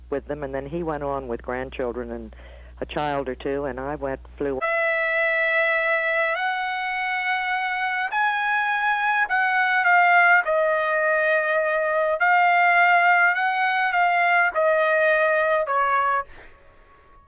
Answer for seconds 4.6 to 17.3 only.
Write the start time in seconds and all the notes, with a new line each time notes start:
4.60 E5
6.35 F#5
8.10 G#5
9.28 F#5
9.84 F5
10.45 D#5
12.19 F5
13.35 F#5
13.92 F5
14.54 D#5
15.66 C#5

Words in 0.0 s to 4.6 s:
with them, and then he went on with grandchildren and a child or two, and I went flew